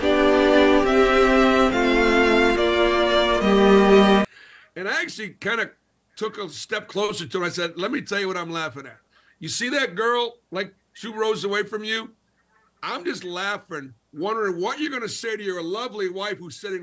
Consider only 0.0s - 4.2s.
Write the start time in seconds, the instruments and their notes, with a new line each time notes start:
0.00 cello B3, viola D4, violin G4 D5
0.82 cello C4, viola C4, violin E5
1.71 cello A3, violin F4 F5
2.55 cello A#3, viola A#3, violin D5
3.40 cello G3, violin G4 D#5